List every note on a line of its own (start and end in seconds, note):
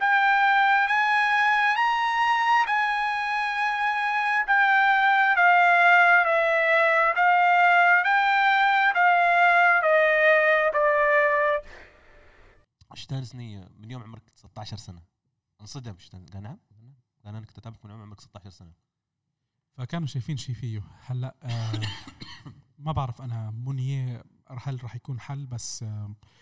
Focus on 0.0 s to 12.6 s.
0.00 0.87 G5
0.87 1.76 G#5
1.76 2.65 A#5
2.66 4.45 G#5
4.47 5.36 G5
5.36 6.24 F5
6.24 7.14 E5
7.15 8.04 F5
8.04 8.93 G5
8.94 9.82 F5
9.82 10.71 D#5
10.73 11.63 D5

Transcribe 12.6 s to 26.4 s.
شتانسني من يوم عمرك 16 سنة. انصدم قال نعم قال نعم. قال أنا كنت أتابعك من يوم عمرك 16 سنة. فكانوا شايفين شيء فيه. هلا آه ما بعرف أنا مونيه هل راح يكون حل بس آه